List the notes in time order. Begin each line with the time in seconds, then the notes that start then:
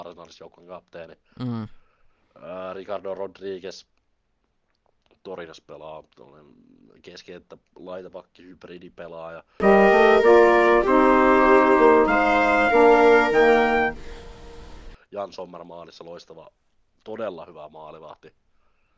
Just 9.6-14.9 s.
9.60 G3 G4 A#4 D#5
9.90 A3
10.21 A#3 F4 D5
10.82 C4 D#4 G4 C5
11.78 A#3
12.06 G#3 C5 F5
12.70 A#3 D4 A#4
13.30 D#3 A#3 G5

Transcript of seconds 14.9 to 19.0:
Jan Sommer maalissa loistava, todella hyvä maalivahti.